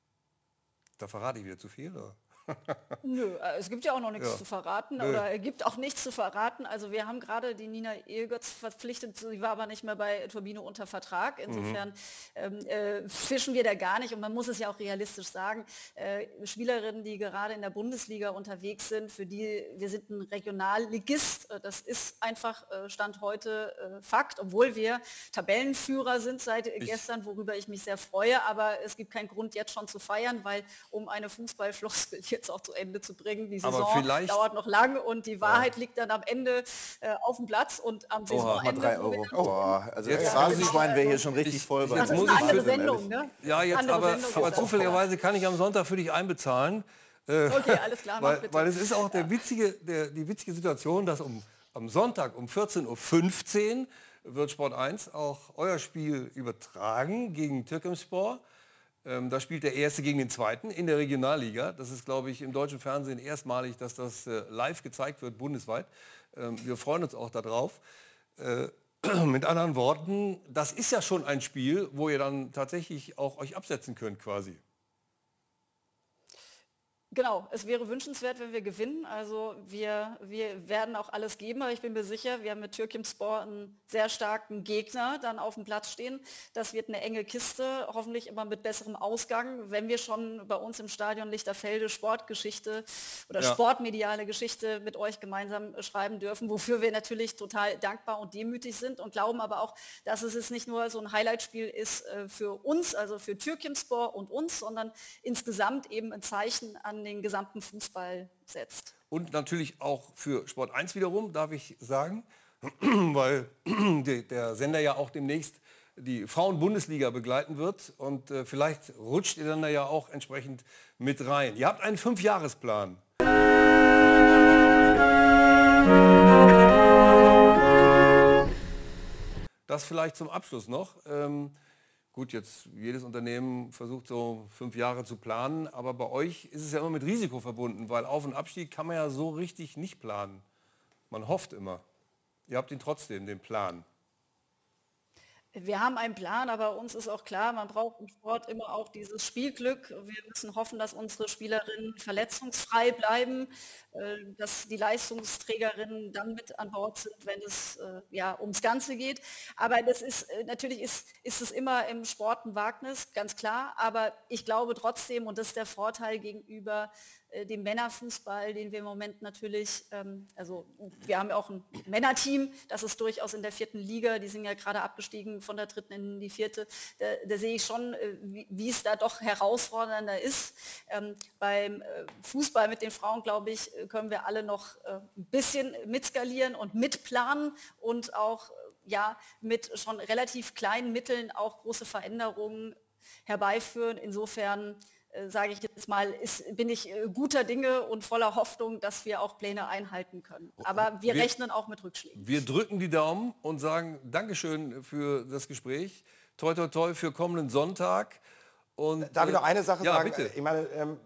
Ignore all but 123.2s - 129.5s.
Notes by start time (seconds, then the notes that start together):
123.20 C4 D#4 G#4 F#5
124.96 C#4 F5
125.84 F#3 A#4 D#5
126.27 C4
126.51 A#3
126.69 G#3 C4 G#4
127.54 C#3 F4 C#5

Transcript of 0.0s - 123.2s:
Da verrate ich wieder zu viel. Oder? Nö, äh, es gibt ja auch noch nichts ja. zu verraten Nö. oder es gibt auch nichts zu verraten. Also wir haben gerade die Nina Ehlgötz verpflichtet, sie war aber nicht mehr bei Turbine unter Vertrag. Insofern mhm. äh, fischen wir da gar nicht und man muss es ja auch realistisch sagen. Äh, Spielerinnen, die gerade in der Bundesliga unterwegs sind, für die wir sind ein Regionalligist, äh, das ist einfach äh, Stand heute äh, Fakt, obwohl wir Tabellenführer sind seit ich gestern, worüber ich mich sehr freue, aber es gibt keinen Grund jetzt schon zu feiern, weil um eine Fußballfloskel jetzt auch zu Ende zu bringen. Die Saison dauert noch lang und die Wahrheit ja. liegt dann am Ende äh, auf dem Platz und am Saisonende. Drei Euro. Oh, also jetzt ja, Rasenschwein wäre hier schon richtig voll. Das ist eine andere Sendung, ne? Ja, jetzt andere aber, aber zufälligerweise kann ich am Sonntag für dich einbezahlen. Äh, okay, alles klar, weil, bitte. weil es ist auch der witzige, der, die witzige Situation, dass um, am Sonntag um 14.15 Uhr wird Sport 1 auch euer Spiel übertragen gegen Türkemspor. Ähm, da spielt der Erste gegen den Zweiten in der Regionalliga. Das ist, glaube ich, im deutschen Fernsehen erstmalig, dass das äh, live gezeigt wird, bundesweit. Ähm, wir freuen uns auch darauf. Äh, mit anderen Worten, das ist ja schon ein Spiel, wo ihr dann tatsächlich auch euch absetzen könnt quasi. Genau, es wäre wünschenswert, wenn wir gewinnen. Also wir, wir werden auch alles geben, aber ich bin mir sicher, wir haben mit Türkimspor einen sehr starken Gegner dann auf dem Platz stehen. Das wird eine enge Kiste, hoffentlich immer mit besserem Ausgang. Wenn wir schon bei uns im Stadion Lichterfelde Sportgeschichte oder ja. sportmediale Geschichte mit euch gemeinsam schreiben dürfen, wofür wir natürlich total dankbar und demütig sind und glauben aber auch, dass es jetzt nicht nur so ein Highlightspiel ist äh, für uns, also für Türkimspor und uns, sondern insgesamt eben ein Zeichen an den gesamten Fußball setzt. Und natürlich auch für Sport 1 wiederum, darf ich sagen, weil der Sender ja auch demnächst die Frauen-Bundesliga begleiten wird und äh, vielleicht rutscht ihr dann da ja auch entsprechend mit rein. Ihr habt einen Fünfjahresplan,